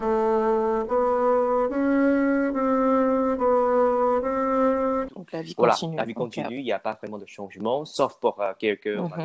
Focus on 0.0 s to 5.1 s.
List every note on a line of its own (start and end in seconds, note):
0.00 0.85 A3
0.88 1.69 B3
1.69 2.53 C#4
2.53 3.38 C4
3.38 4.21 B3
4.21 5.06 C4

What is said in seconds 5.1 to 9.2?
Donc la vie continue. La vie continue. Il n'y a pas vraiment de changement, sauf pour quelques, on va mm-hmm.